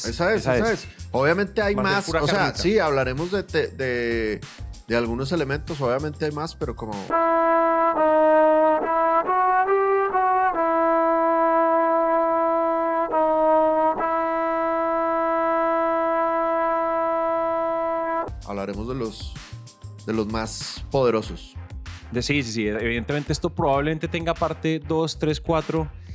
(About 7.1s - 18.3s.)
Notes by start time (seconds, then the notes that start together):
7.10 E4
7.96 D#4
8.82 E4
9.25 F#4
9.66 G4
10.12 F#4
10.54 E4
13.10 D#4
13.98 E4